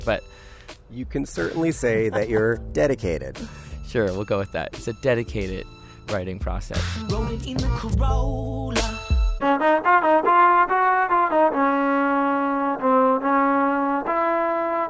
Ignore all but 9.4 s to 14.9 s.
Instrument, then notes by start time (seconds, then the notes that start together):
trombone
9.41 C#4
9.60 D#4
9.84 F4
10.02 D#4
10.25 F4
10.69 F#4
11.10 F4
11.31 D#4
11.52 C#4
12.79 C4
13.20 C#4
14.07 E4